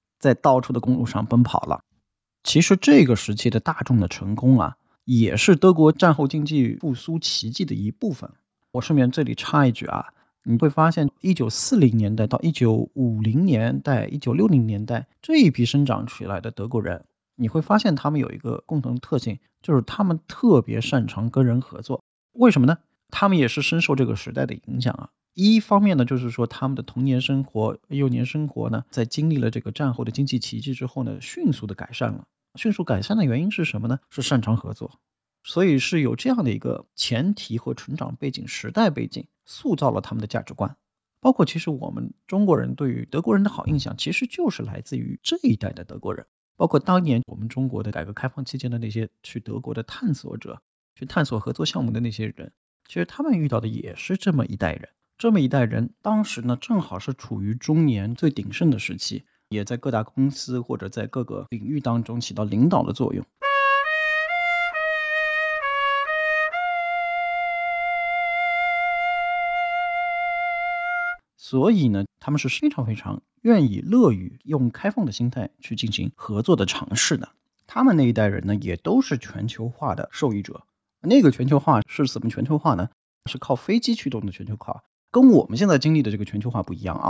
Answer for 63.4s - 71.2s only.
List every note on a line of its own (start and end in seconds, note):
63.42 63.84 C#5
63.84 64.28 D#5
64.28 64.72 F5
64.73 65.61 D#5
65.61 66.05 C#5
66.05 66.50 D#5
66.52 71.18 F5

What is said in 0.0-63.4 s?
在到处的公路上奔跑了。其实这个时期的大众的成功啊，也是德国战后经济复苏奇迹的一部分。我顺便这里插一句啊。你会发现，一九四零年代到一九五零年代、一九六零年代这一批生长起来的德国人，你会发现他们有一个共同特性，就是他们特别擅长跟人合作。为什么呢？他们也是深受这个时代的影响啊。一方面呢，就是说他们的童年生活、幼年生活呢，在经历了这个战后的经济奇迹之后呢，迅速的改善了。迅速改善的原因是什么呢？是擅长合作。所以是有这样的一个前提和成长背景、时代背景，塑造了他们的价值观。包括其实我们中国人对于德国人的好印象，其实就是来自于这一代的德国人。包括当年我们中国的改革开放期间的那些去德国的探索者，去探索合作项目的那些人，其实他们遇到的也是这么一代人。这么一代人，当时呢正好是处于中年最鼎盛的时期，也在各大公司或者在各个领域当中起到领导的作用。